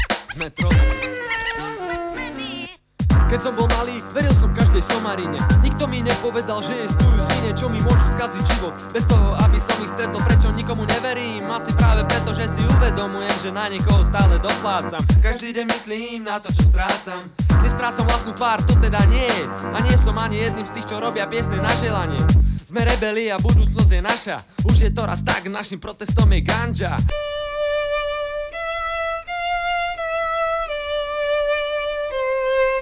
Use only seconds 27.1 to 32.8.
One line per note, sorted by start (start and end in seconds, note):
27.10 28.51 D5
28.52 29.23 E5
29.27 29.96 F5
29.96 30.67 E5
30.67 32.10 D5
32.10 32.82 C5